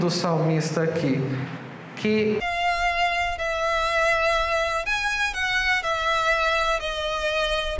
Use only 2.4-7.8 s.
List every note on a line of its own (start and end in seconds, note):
2.40 3.38 F5
3.38 4.85 E5
4.85 5.33 G#5
5.33 5.82 F#5
5.82 6.79 E5
6.79 7.78 D#5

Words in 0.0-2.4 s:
do salmista aqui, que